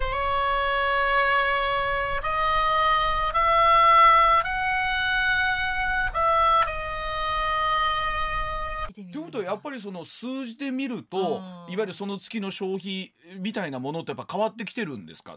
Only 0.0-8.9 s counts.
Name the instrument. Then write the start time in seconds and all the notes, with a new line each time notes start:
oboe
0.00 C#5
2.22 D#5
3.33 E5
4.43 F#5
6.13 E5
6.66 D#5